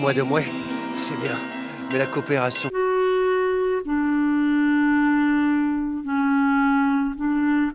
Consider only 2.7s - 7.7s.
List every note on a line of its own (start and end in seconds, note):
2.70 3.81 F#4
3.85 6.03 D4
6.03 7.14 C#4
7.15 7.71 D4